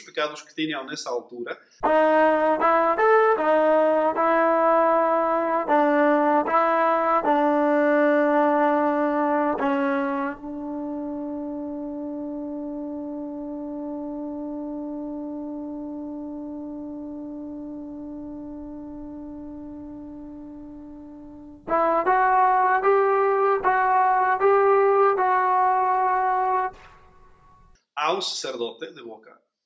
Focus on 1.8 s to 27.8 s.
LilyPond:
\new Staff \with { instrumentName = "trombone" } { \time 4/4 \tempo 4 = 77 dis'4 e'8 a'8 dis'4 e'4~ | e'4 d'4 e'4 d'4~ | d'2 cis'4 d'4~ | d'1~ |
d'1~ | d'1~ | d'4. e'8 fis'4 g'4 | fis'4 g'4 fis'2 | }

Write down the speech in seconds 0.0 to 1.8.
pecados que tinham nessa altura